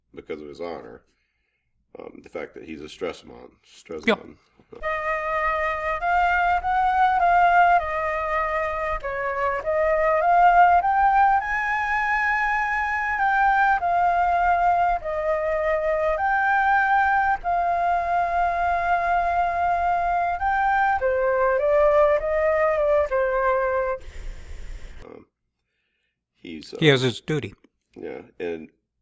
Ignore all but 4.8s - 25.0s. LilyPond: \new Staff \with { instrumentName = "flute" } { \time 4/4 \tempo 4 = 100 dis''2 f''4 fis''4 | f''4 dis''2 cis''4 | dis''4 f''4 g''4 gis''4~ | gis''2 g''4 f''4~ |
f''4 dis''2 g''4~ | g''4 f''2.~ | f''2 g''4 c''4 | d''4 dis''4 d''8 c''4. | }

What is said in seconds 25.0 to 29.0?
Um, he's uh, He has his duty. yeah, and